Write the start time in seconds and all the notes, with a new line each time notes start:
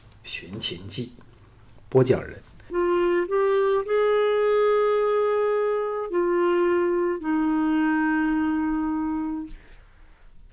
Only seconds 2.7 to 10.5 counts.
2.70 F4
3.28 G4
3.85 G#4
6.10 F4
7.20 D#4